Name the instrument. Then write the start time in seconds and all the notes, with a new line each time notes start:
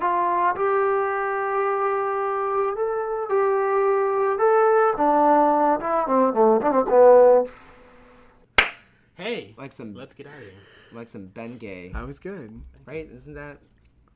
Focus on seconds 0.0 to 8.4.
trombone
0.00 F4
0.56 G4
2.75 A4
3.29 G4
4.38 A4
4.97 D4
5.80 E4
6.07 C4
6.33 A3
6.61 D4
6.71 C4
6.89 B3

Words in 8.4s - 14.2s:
Hey, like some let's get out of here. like some ben gay That was good. right isn't that